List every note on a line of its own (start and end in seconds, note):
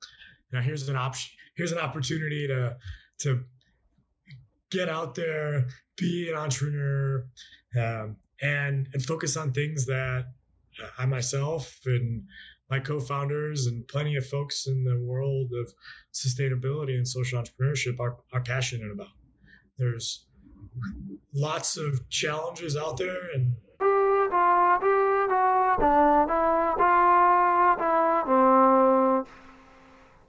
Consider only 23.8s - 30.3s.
23.80 24.30 G4
24.31 24.80 F4
24.81 25.29 G4
25.29 25.79 F#4
25.80 26.27 D4
26.27 26.77 E4
26.78 27.78 F4
27.78 28.25 E4
28.25 29.25 C4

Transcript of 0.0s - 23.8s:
Now here's an option. Here's an opportunity to to get out there, be an entrepreneur, um, and and focus on things that I myself and my co-founders and plenty of folks in the world of sustainability and social entrepreneurship are, are passionate about. There's lots of challenges out there, and